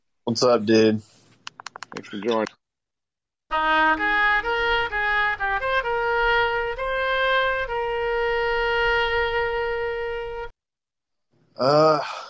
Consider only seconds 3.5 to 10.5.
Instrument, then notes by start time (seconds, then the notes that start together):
oboe
3.50 D#4
3.97 G#4
4.43 A#4
4.90 G#4
5.39 G4
5.60 C5
5.83 A#4
6.77 C5
7.68 A#4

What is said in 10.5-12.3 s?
Uh,